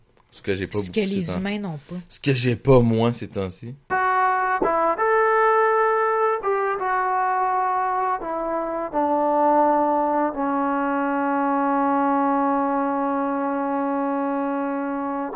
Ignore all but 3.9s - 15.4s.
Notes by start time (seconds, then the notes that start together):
3.90 F#4
4.63 E4
4.97 A4
6.42 G4
6.79 F#4
8.20 E4
8.92 D4
10.33 C#4